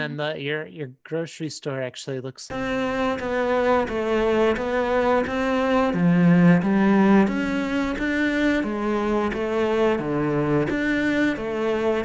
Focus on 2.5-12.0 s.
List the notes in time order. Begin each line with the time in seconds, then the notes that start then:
2.50 C4
3.19 B3
3.88 A3
4.56 B3
5.26 C4
5.93 F3
6.62 G3
7.27 C#4
7.98 D4
8.63 G#3
9.33 A3
9.99 D3
10.69 D4
11.36 A3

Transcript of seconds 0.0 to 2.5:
then the your your grocery store actually looks